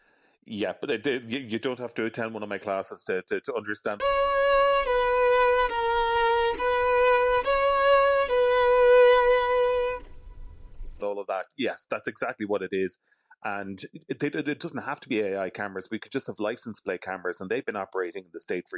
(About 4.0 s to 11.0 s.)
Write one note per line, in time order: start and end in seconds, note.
4.00 4.86 C#5
4.86 5.69 B4
5.69 6.54 A#4
6.58 7.44 B4
7.44 8.29 C#5
8.29 10.00 B4